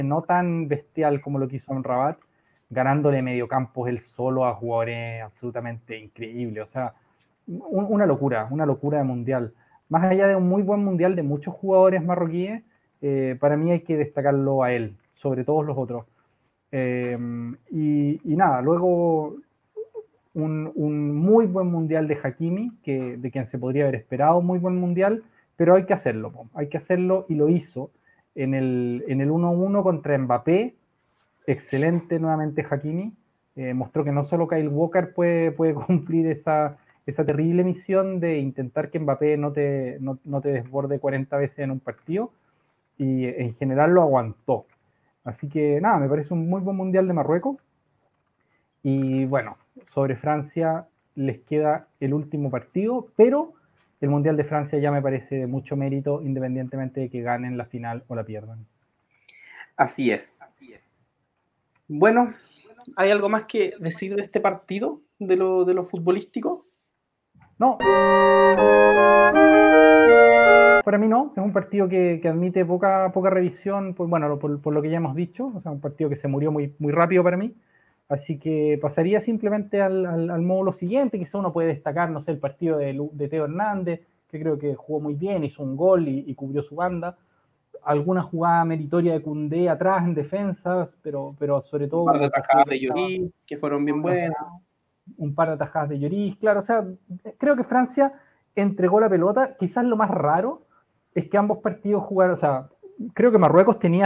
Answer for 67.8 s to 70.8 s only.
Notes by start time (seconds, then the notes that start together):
67.80 G3 G4 C#5 A#5
68.56 G#3 D#4 C5 G#5
68.94 F4 D5
69.31 D#4 G4 D#5 G5
69.51 G#4
69.71 A#4
70.04 A#3 D5 F5
70.45 G#4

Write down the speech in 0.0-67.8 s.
no tan bestial como lo que hizo Amrabat, ganándole medio campos él solo a jugadores absolutamente increíbles, o sea, un, una locura, una locura de Mundial. Más allá de un muy buen Mundial de muchos jugadores marroquíes, eh, para mí hay que destacarlo a él, sobre todos los otros. Eh, y, nada, luego un, muy buen mundial de Hakimi, que, de quien se podría haber esperado muy buen mundial, pero hay que hacerlo, hay que hacerlo y lo hizo en el 1-1 contra Mbappé. Excelente nuevamente Hakimi. Eh, mostró que no solo Kyle Walker puede, puede cumplir esa, esa terrible misión de intentar que Mbappé no te, no, no te desborde 40 veces en un partido, y en general lo aguantó. Así que nada, me parece un muy buen mundial de Marruecos. Y bueno, sobre Francia les queda el último partido, pero el Mundial de Francia ya me parece de mucho mérito, independientemente de que ganen la final o la pierdan. Así es. Bueno, ¿hay algo más que decir de este partido, de lo, de lo futbolístico? No,